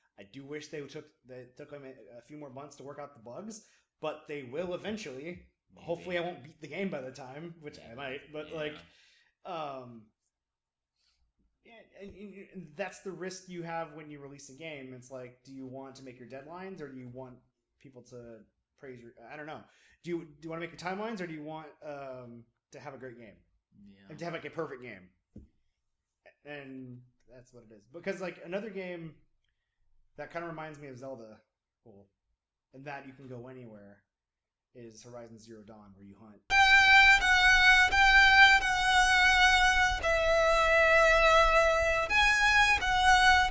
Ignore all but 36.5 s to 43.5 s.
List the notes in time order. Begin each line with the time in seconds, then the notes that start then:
36.50 G5
37.20 F#5
37.91 G5
38.61 F#5
40.02 E5
42.09 G#5
42.81 F#5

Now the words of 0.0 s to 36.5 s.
I do wish they took they took them a, few more months to work out the bugs, but they will eventually. Maybe. Hopefully, I won't beat the game by the time, which I might. But Yeah. like, um, yeah, and, and- that's the risk you have when you release a game. It's like, do you want to make your deadlines, or do you want people to praise your? I don't know. Do you do you want to make your timelines, or do you want um, to have a great game yeah. and to have like a perfect game? And that's what it is. Because like another game that kind of reminds me of Zelda. Well, and that you can go anywhere, is Horizon Zero Dawn, where you hunt.